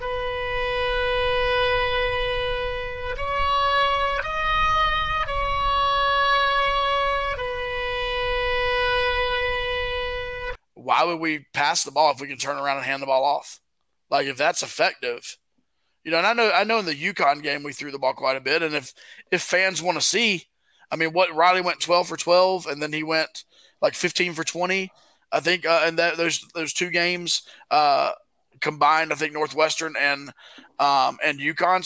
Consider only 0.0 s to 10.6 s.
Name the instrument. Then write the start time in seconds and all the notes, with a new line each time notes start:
oboe
0.00 B4
3.17 C#5
4.22 D#5
5.26 C#5
7.37 B4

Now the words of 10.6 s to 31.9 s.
why would we pass the ball if we can turn around and hand the ball off? Like if that's effective, you know, and I know I know in the UConn game we threw the ball quite a bit. And if if fans want to see, I mean, what Riley went 12 for 12 and then he went like 15 for 20. I think, uh, and that those those two games uh, combined, I think Northwestern and um, and UConn.